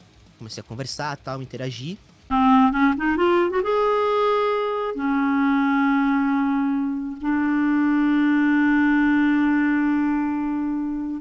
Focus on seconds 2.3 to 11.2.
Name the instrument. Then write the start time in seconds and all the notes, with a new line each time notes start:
clarinet
2.30 C4
2.72 C#4
2.97 D#4
3.16 F4
3.50 F#4
3.62 G#4
4.94 C#4
7.21 D4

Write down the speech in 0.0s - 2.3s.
Comecei a conversar tal, interagir.